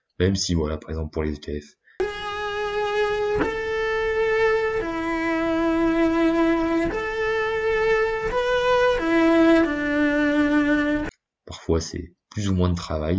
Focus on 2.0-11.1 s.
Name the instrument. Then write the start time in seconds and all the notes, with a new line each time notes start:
cello
2.00 G#4
3.42 A4
4.81 E4
6.91 A4
8.30 B4
8.98 E4
9.64 D4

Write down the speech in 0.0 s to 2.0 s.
Même si voilà, par exemple pour les ETF,